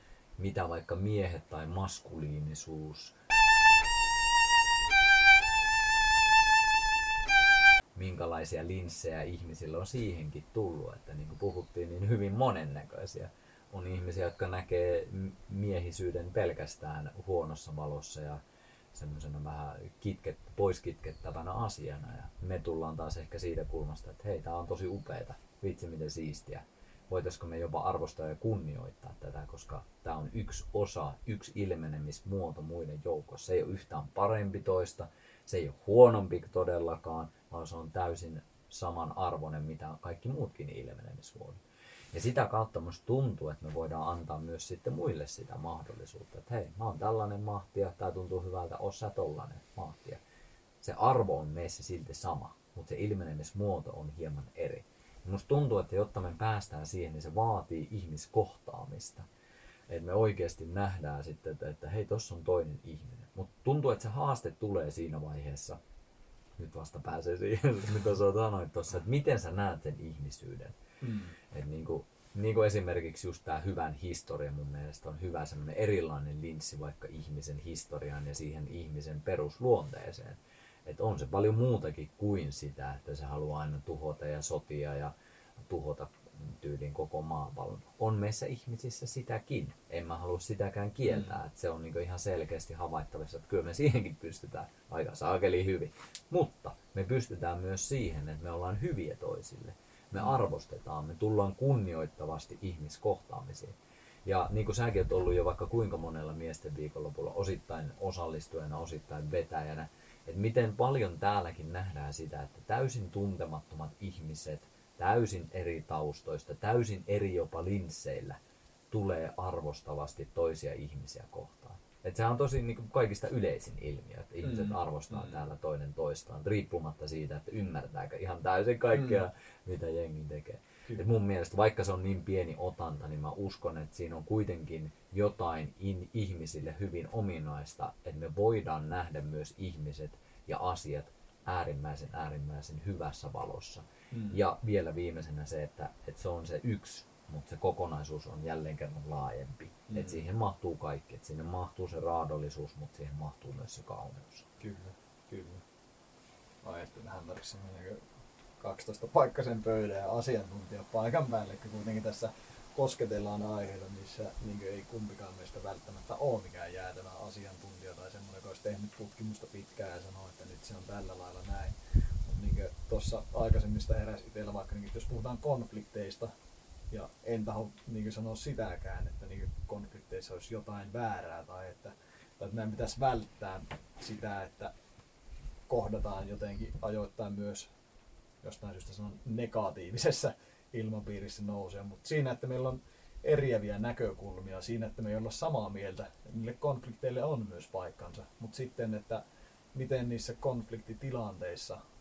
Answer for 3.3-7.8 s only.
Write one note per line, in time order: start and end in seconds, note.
3.30 3.83 A5
3.84 4.89 A#5
4.90 5.41 G5
5.41 7.25 A5
7.28 7.80 G5